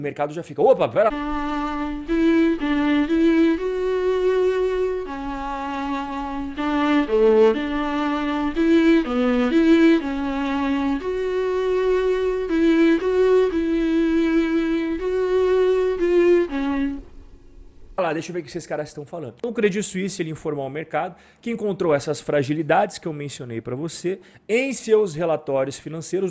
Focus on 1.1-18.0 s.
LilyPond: \new Staff \with { instrumentName = "viola" } { \time 4/4 \tempo 4 = 121 d'2 e'4 d'4 | e'4 fis'2. | cis'2. d'4 | a4 d'2 e'4 |
b4 e'4 cis'2 | fis'2. e'4 | fis'4 e'2. | fis'2 f'4 cis'4 | }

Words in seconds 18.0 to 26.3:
lá, deixa eu ver o que esses caras estão falando. O Credit Suisse ele informou ao mercado que encontrou essas fragilidades que eu mencionei para você em seus relatórios financeiros